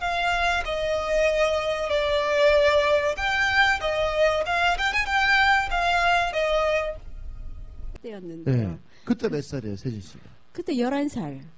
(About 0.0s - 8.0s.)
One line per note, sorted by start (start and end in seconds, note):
0.00 0.63 F5
0.65 1.89 D#5
1.89 3.16 D5
3.16 3.80 G5
3.80 4.44 D#5
4.46 4.77 F5
4.77 4.93 G5
4.93 5.06 G#5
5.06 5.69 G5
5.70 6.32 F5
6.32 6.96 D#5